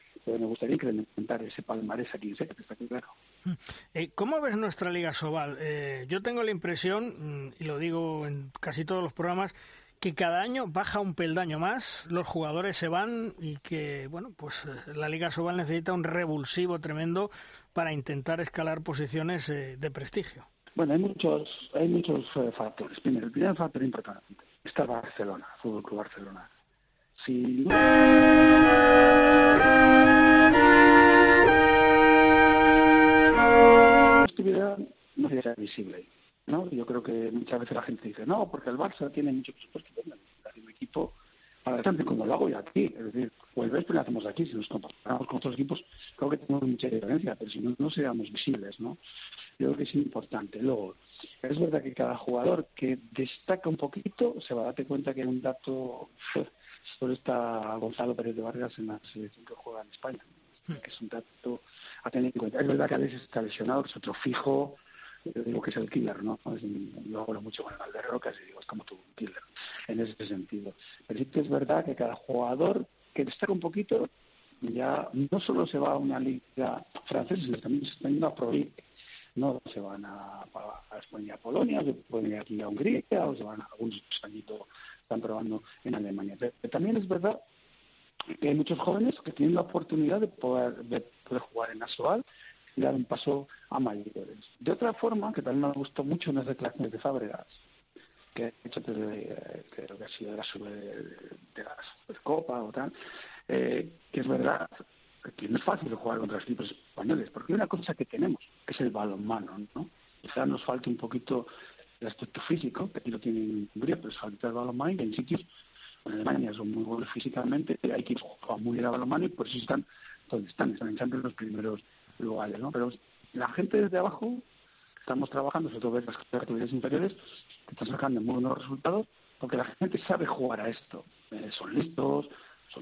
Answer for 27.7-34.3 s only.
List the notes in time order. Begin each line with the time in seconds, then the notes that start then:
27.70 C4 D#4 D#5 G#5
28.62 B3 D4
29.58 C4 D#4 G5
30.05 G#5
30.50 D4 F4 A#4 A#5
31.46 D#4 G5
33.33 A#3 C#4 F5